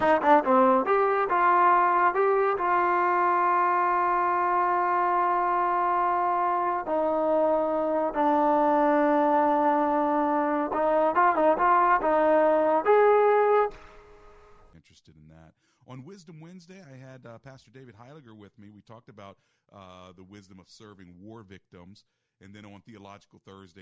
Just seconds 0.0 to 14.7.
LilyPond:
\new Staff \with { instrumentName = "trombone" } { \time 4/4 \tempo 4 = 140 dis'8 d'8 c'4 g'4 f'4~ | f'4 g'4 f'2~ | f'1~ | f'1 |
dis'2. d'4~ | d'1~ | d'4 dis'4 f'8 dis'8 f'4 | dis'2 gis'2 | }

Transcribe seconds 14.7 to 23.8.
interested in that. On Wisdom Wednesday, I had uh, Pastor David Heiliger with me. We talked about uh, the wisdom of serving war victims. And then on Theological Thursday